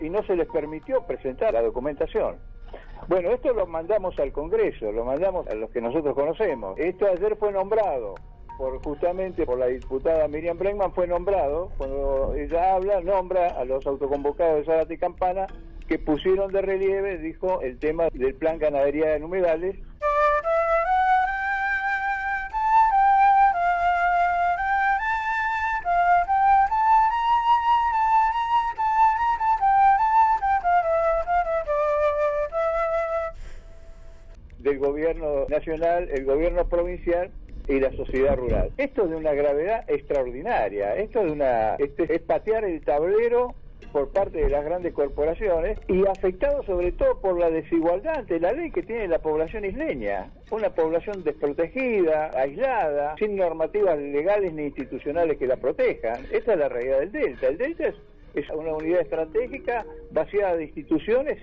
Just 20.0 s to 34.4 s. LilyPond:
\new Staff \with { instrumentName = "flute" } { \time 4/4 \tempo 4 = 144 d''4 e''4 fis''4 g''4~ | g''2 a''4 g''4~ | g''8 f''2~ f''8 g''4 | a''2 f''4 g''4 |
a''4 ais''2 a''4 | ais''4 a''4 ais''8 a''8 g''4 | a''4 g''8 f''8 e''4 f''8 e''8 | d''2 e''2 | }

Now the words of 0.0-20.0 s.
y no se les permitió presentar la documentación. Bueno, esto lo mandamos al Congreso, lo mandamos a los que nosotros conocemos. Esto ayer fue nombrado por justamente por la diputada Miriam Bregman fue nombrado, cuando ella habla, nombra a los autoconvocados de Zárate Campana que pusieron de relieve, dijo, el tema del plan ganadería en humedales